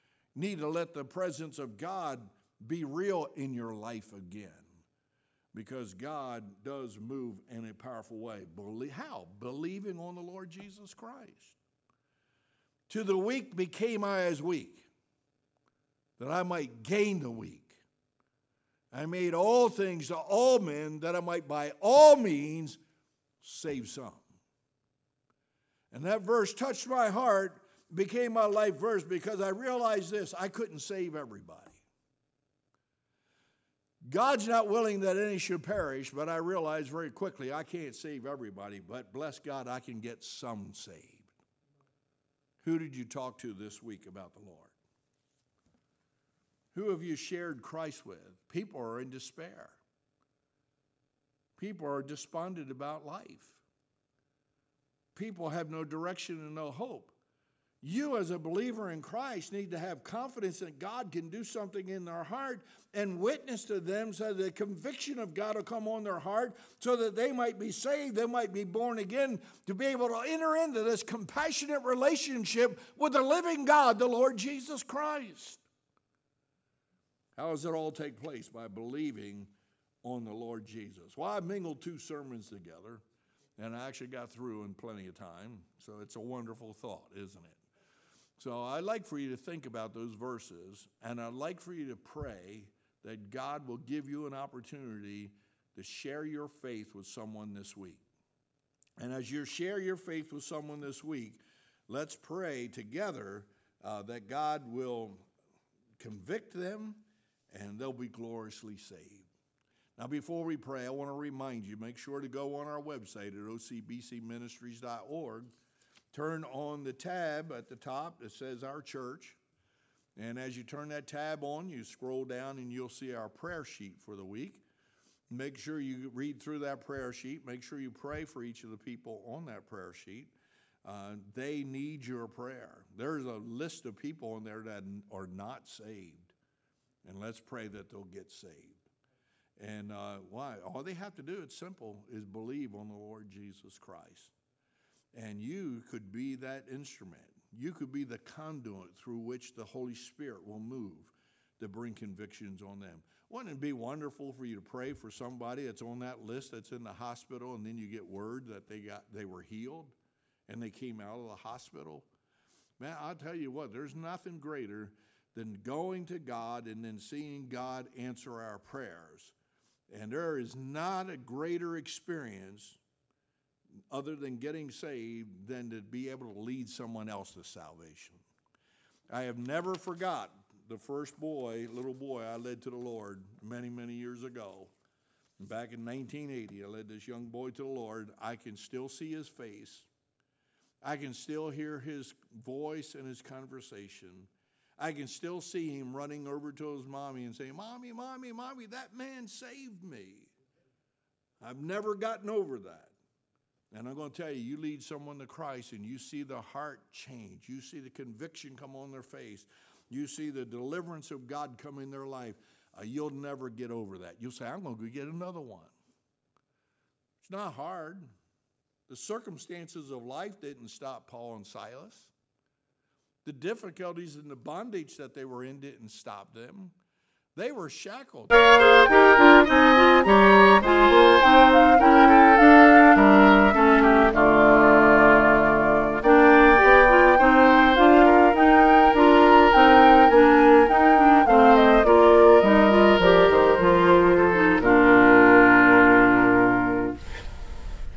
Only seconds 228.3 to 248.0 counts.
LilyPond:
<<
  \new Staff \with { instrumentName = "flute" } { \time 4/4 \tempo 4 = 103 f''4 g''4 gis''4 ais''4 | gis''4 g''8 f''8 g''4 f''4 | e''2 d''2~ | d''4~ d''16 g''2~ g''8.~ |
g''16 f''4 g''4 ais''4 g''8.~ | g''16 gis''4 g''4 f''8 dis''8 d''8.~ | d''16 dis''4 d''8 c''2~ c''16 | ais'1 | }
  \new Staff \with { instrumentName = "oboe" } { \time 4/4 cis''8 c''8 ais'4 dis''4 cis''4 | c''2 ais'8 a'4. | ais'4 a'8 g'8 f'2~ | f'4~ f'16 d''2 c''8.~ |
c''8. ais'2.~ ais'16~ | ais'2~ ais'16 c''4 ais'8.~ | ais'2.~ ais'16 a'8. | f'1 | }
  \new Staff \with { instrumentName = "clarinet" } { \time 4/4 ais'8 gis'8 g'8 f'8 dis'8 f'8 g'4 | f'4 dis'4 e'4 d'4~ | d'4 cis'4 a2~ | a4~ a16 d'4 g'8 f'8 dis'8.~ |
dis'16 f'4 dis'4 f'4 dis'8.~ | dis'16 d'4 dis'8 d'8 c'4 f'8.~ | f'16 dis'8 f'8 g'4 f'4~ f'16 dis'8 | d'1 | }
  \new Staff \with { instrumentName = "bassoon" } { \time 4/4 ais4 dis'8 d'8 c'4 g4 | gis8 ais8 c'4 cis'4 d'4 | g4 a4 d2~ | d4~ d16 ais4 b4 c'8.~ |
c'16 d'4 dis'4 d'4 c'8.~ | c'16 ais4 dis'4 a4 ais8.~ | ais16 g4 f8 dis8 f4.~ f16 | ais,1 | }
>>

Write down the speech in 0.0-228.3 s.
Need to let the presence of God be real in your life again. because God does move in a powerful way. How? Believing on the Lord Jesus Christ. To the weak became I as weak, that I might gain the weak. I made all things to all men, that I might by all means save some. And that verse touched my heart, became my life verse, because I realized this I couldn't save everybody. God's not willing that any should perish, but I realized very quickly I can't save everybody, but bless God, I can get some saved. Who did you talk to this week about the Lord? Who have you shared Christ with? People are in despair. People are despondent about life. People have no direction and no hope. You, as a believer in Christ, need to have confidence that God can do something in their heart and witness to them so the conviction of God will come on their heart so that they might be saved, they might be born again, to be able to enter into this compassionate relationship with the living God, the Lord Jesus Christ. How does it all take place? By believing on the Lord Jesus. Well, I mingled two sermons together, and I actually got through in plenty of time, so it's a wonderful thought, isn't it? So I'd like for you to think about those verses, and I'd like for you to pray that God will give you an opportunity to share your faith with someone this week. And as you share your faith with someone this week, let's pray together uh, that God will convict them and they'll be gloriously saved. Now, before we pray, I want to remind you make sure to go on our website at ocbcministries.org turn on the tab at the top that says Our Church. And as you turn that tab on, you scroll down and you'll see our prayer sheet for the week. Make sure you read through that prayer sheet. Make sure you pray for each of the people on that prayer sheet. Uh, they need your prayer. There's a list of people in there that are not saved. And let's pray that they'll get saved. And uh, why? All they have to do, it's simple, is believe on the Lord Jesus Christ. And you could be that instrument. You could be the conduit through which the Holy Spirit will move to bring convictions on them. Wouldn't it be wonderful for you to pray for somebody that's on that list that's in the hospital and then you get word that they got they were healed and they came out of the hospital? Man, I'll tell you what, there's nothing greater than going to God and then seeing God answer our prayers. And there is not a greater experience other than getting saved than to be able to lead someone else to salvation. I have never forgot the first boy, little boy, I led to the Lord many, many years ago. Back in 1980, I led this young boy to the Lord. I can still see his face. I can still hear his voice and his conversation. I can still see him running over to his mommy and saying, Mommy, Mommy, Mommy, that man saved me. I've never gotten over that. And I'm going to tell you, you lead someone to Christ and you see the heart change. You see the conviction come on their face. You see the deliverance of God come in their life. Uh, you'll never get over that. You'll say, I'm going to go get another one. It's not hard. The circumstances of life didn't stop Paul and Silas. The difficulties and the bondage that they were in didn't stop them. They were shackled.